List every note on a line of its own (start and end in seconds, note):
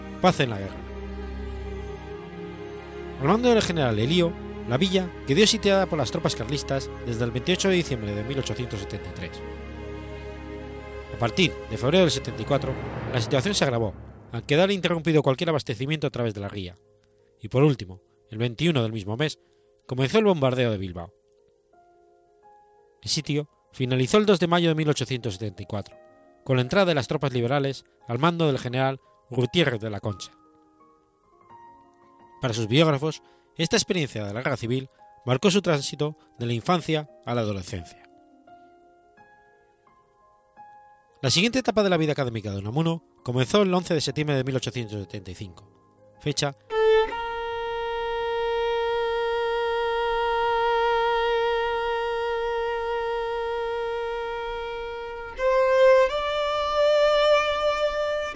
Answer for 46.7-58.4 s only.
46.70 47.08 A4
47.10 55.35 A#4
55.37 56.09 C5
56.09 58.34 D5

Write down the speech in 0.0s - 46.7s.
Paz en la Guerra. Al mando del general Elío, la villa quedó sitiada por las tropas carlistas desde el 28 de diciembre de 1873. A partir de febrero del 74, la situación se agravó, al quedar interrumpido cualquier abastecimiento a través de la ría, y por último, el 21 del mismo mes, comenzó el bombardeo de Bilbao. El sitio finalizó el 2 de mayo de 1874, con la entrada de las tropas liberales al mando del general Gutiérrez de la Concha. Para sus biógrafos, esta experiencia de la guerra civil marcó su tránsito de la infancia a la adolescencia. La siguiente etapa de la vida académica de Unamuno comenzó el 11 de septiembre de 1875, fecha